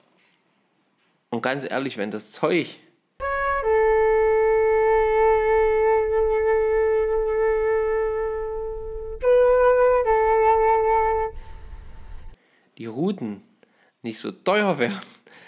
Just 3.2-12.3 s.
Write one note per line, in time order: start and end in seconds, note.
3.20 3.62 C#5
3.62 9.19 A4
9.22 10.04 B4
10.04 11.33 A4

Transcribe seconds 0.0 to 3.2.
Und ganz ehrlich, wenn das Zeug,